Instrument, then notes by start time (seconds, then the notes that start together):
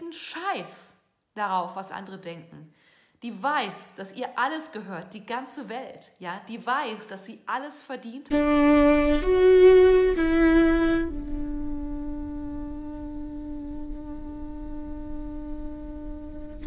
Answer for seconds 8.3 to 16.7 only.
viola
8.30 D4
9.22 F#4
10.16 E4
11.08 D4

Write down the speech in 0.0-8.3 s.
einen Scheiß darauf, was andere denken die weiß, dass ihr alles gehört, die ganze Welt, ja, die weiß, dass sie alles verdient